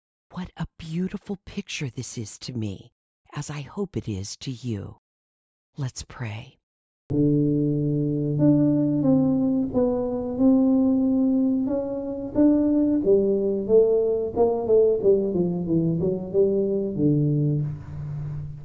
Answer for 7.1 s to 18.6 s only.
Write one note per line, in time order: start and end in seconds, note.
7.10 8.38 D3
8.38 9.02 D4
9.02 9.68 C4
9.73 10.38 B3
10.38 11.66 C4
11.66 12.32 C#4
12.34 13.00 D4
13.04 13.67 G3
13.67 14.33 A3
14.36 14.66 A#3
14.66 14.99 A3
15.02 15.33 G3
15.33 15.66 F3
15.66 15.99 E3
16.00 16.32 F#3
16.32 16.95 G3
16.95 17.61 D3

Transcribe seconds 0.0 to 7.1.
What a beautiful picture this is to me, as I hope it is to you. Let's pray.